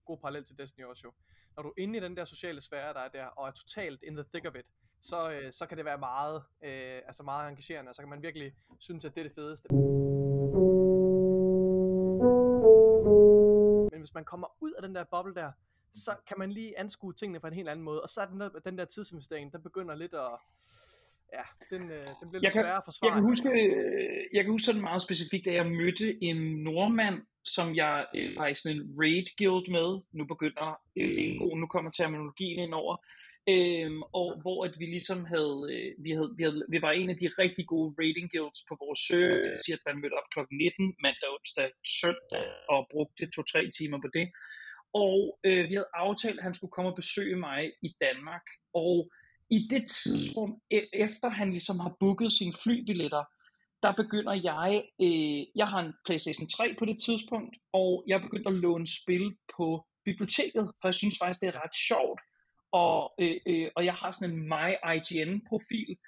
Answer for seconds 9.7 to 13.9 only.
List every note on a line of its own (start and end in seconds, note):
9.70 10.53 C#3
10.53 12.20 F#3
12.20 12.61 B3
12.61 13.03 A3
13.04 13.87 G#3